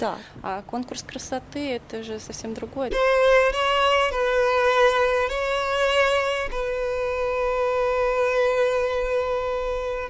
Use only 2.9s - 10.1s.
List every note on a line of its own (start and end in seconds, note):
2.92 3.52 C5
3.52 4.11 C#5
4.11 5.29 B4
5.29 6.49 C#5
6.51 10.09 B4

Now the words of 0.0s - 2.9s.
Да. А конкурс красоты это же совсем другое.